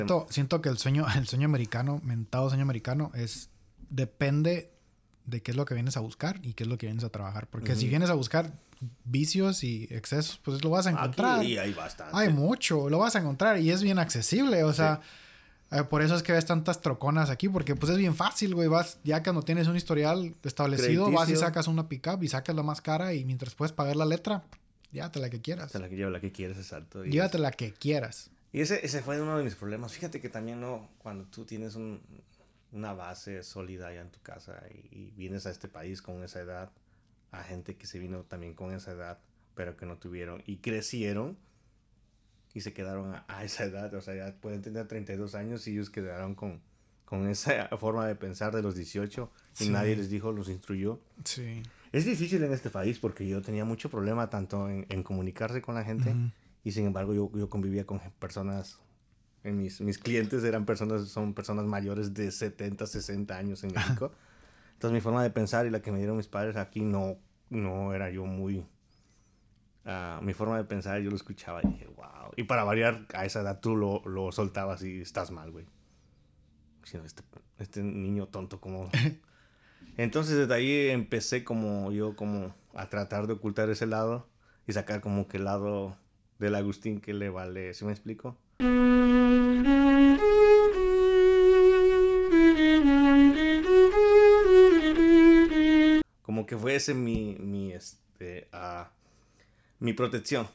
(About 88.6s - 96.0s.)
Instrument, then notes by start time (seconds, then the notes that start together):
viola
88.60 B3
89.64 C#4
90.18 G#4
90.74 F#4
92.31 E4
92.55 D#4
92.81 C#4
93.35 D#4
93.64 F#4
93.92 G#4
94.44 F#4
94.71 E4
94.80 D#4
94.96 E4
95.49 D#4